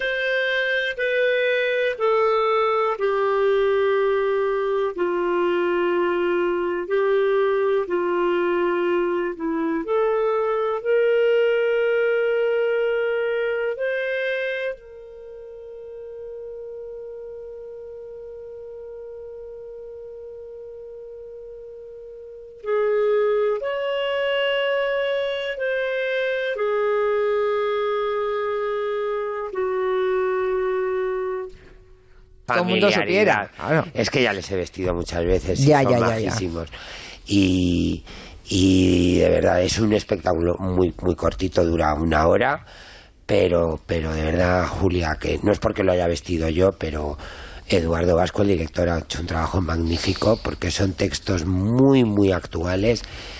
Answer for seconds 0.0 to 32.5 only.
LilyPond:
\new Staff \with { instrumentName = "clarinet" } { \time 4/4 \tempo 4 = 61 c''4 b'4 a'4 g'4~ | g'4 f'2 g'4 | f'4. e'8 a'4 ais'4~ | ais'2 c''4 ais'4~ |
ais'1~ | ais'2. gis'4 | cis''2 c''4 gis'4~ | gis'2 fis'2 | }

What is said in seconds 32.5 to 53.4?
todo el mundo supiera. Claro. Es que ya les he vestido muchas veces y Ya, son ya, ya. Y, y de verdad es un espectáculo muy, muy cortito, dura una hora, pero, pero de verdad, Julia, que no es porque lo haya vestido yo, pero Eduardo Vasco, el director, ha hecho un trabajo magnífico porque son textos muy, muy actuales